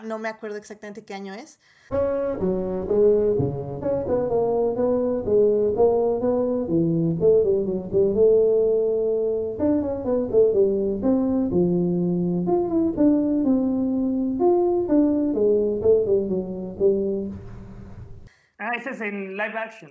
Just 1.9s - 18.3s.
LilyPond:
\new Staff \with { instrumentName = "tuba" } { \time 4/4 \tempo 4 = 125 cis'4 fis4 gis4 cis4 | cis'8 b8 ais4 b4 gis4 | ais4 b4 e4 a8 g8 | fis8 g8 a2. |
d'8 cis'8 b8 a8 g4 c'4 | f2 f'8 e'8 d'4 | c'2 f'4 d'4 | gis4 a8 g8 fis4 g4 | }